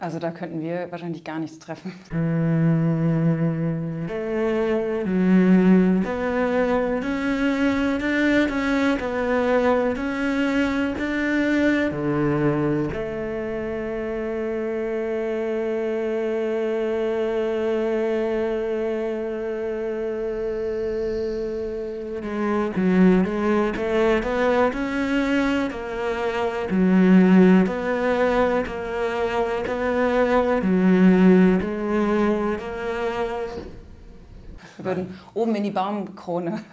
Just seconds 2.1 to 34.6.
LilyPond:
\new Staff \with { instrumentName = "cello" } { \time 4/4 \tempo 4 = 61 e2 a4 fis4 | b4 cis'4 d'8 cis'8 b4 | cis'4 d'4 d4 a4~ | a1~ |
a1~ | a8 gis8 fis8 gis8 a8 b8 cis'4 | ais4 fis4 b4 ais4 | b4 fis4 gis4 ais4 | }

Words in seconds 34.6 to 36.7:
Wir würden Nein. oben in die Baumkrone.